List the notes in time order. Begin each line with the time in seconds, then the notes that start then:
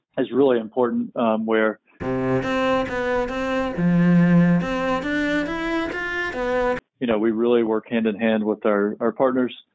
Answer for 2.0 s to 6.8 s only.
2.01 C3
2.42 C4
2.88 B3
3.28 C4
3.77 F3
4.61 C4
5.02 D4
5.46 E4
5.92 F4
6.33 B3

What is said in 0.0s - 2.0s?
is really important, um, where